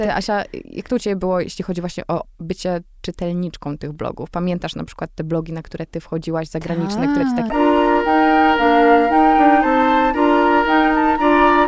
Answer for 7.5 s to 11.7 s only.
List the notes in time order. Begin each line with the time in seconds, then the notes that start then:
7.50 D4 F4 A#4 A#5
8.05 D#4 G5
8.57 A#3 D4 F5
9.08 D#4 G5
9.37 D4
9.61 C4 C5 A5
10.13 D4 F4 A#4 A#5
10.65 D#4 G5
10.94 A5
11.16 D4 F4 D5 A#5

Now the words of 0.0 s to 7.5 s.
ty, Asia, jak to u ciebie było, jeśli chodzi właśnie o bycie czytelniczką tych blogów? Pamiętasz na przykład te blogi, na które ty wchodziłaś, zagraniczne, które cię takie Tak.